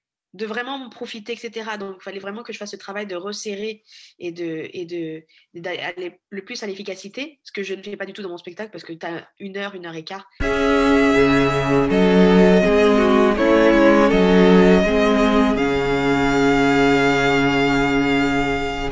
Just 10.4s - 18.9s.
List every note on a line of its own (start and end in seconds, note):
10.40 11.13 C#4
10.40 12.59 C#4
10.40 11.88 G#4
10.40 11.89 E5
11.14 11.88 C#3
11.88 12.64 F#3
11.88 12.62 A4
11.88 13.37 D#5
12.59 13.33 C4
12.59 12.98 G#4
12.65 13.37 G#3
12.98 13.35 F#4
13.37 13.74 A3
13.37 14.86 C#4
13.37 14.07 E4
13.37 14.10 C#5
13.74 14.11 G#3
14.07 14.83 F#3
14.07 14.81 A4
14.07 15.56 D#5
14.83 15.55 G#3
14.83 15.57 C4
14.83 18.91 G#4
15.55 18.89 C#3
15.55 18.91 C#4
15.55 18.90 F5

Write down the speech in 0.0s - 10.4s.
de vraiment profiter, etc. Donc, il fallait vraiment que je fasse ce travail de resserrer et de et de d'aller le plus à l'efficacité, ce que je ne fais pas du tout dans mon spectacle parce que tu as une heure, une heure et quart,